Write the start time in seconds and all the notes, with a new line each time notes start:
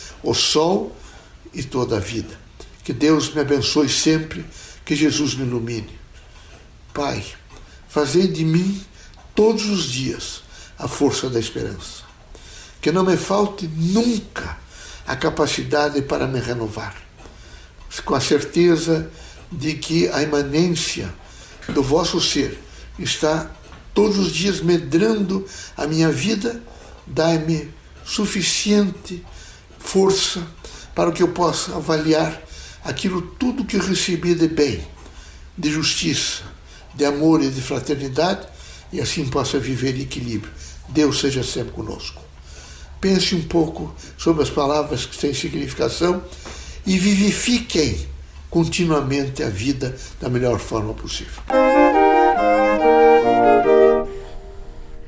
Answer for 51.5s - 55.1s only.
51.50 C4 D#4 C5 G#5
51.72 D4 F4
51.92 D#4 G4 A#4 G5
52.12 F4
52.34 G#3 D#4 C5 F5
52.55 G5
52.65 G#5
52.78 A#3 A#4 G5
53.20 A#2 D4 F5
53.43 G#4
53.62 D#3 A#3 G4 D#5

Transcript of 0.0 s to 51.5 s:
o sol e toda a vida. Que Deus me abençoe sempre, que Jesus me ilumine. Pai, fazei de mim todos os dias a força da esperança que não me falte nunca a capacidade para me renovar, com a certeza de que a imanência do vosso ser está todos os dias medrando a minha vida, dai-me suficiente força para que eu possa avaliar aquilo tudo que eu recebi de bem, de justiça, de amor e de fraternidade, e assim possa viver em equilíbrio. Deus seja sempre conosco pense um pouco sobre as palavras que têm significação e vivifiquem continuamente a vida da melhor forma possível.